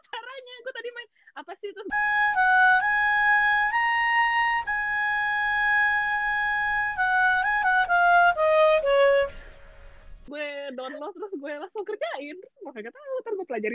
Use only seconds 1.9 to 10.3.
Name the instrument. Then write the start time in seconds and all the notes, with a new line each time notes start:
clarinet
1.90 G#5
2.34 F#5
2.80 G#5
3.71 A#5
4.66 G#5
6.97 F#5
7.43 G#5
7.63 F#5
7.87 F5
8.35 D#5
8.82 C#5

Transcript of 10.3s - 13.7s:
gue download terus gue langsung kerjain, terus gue gak tahu, ntar gue pelajari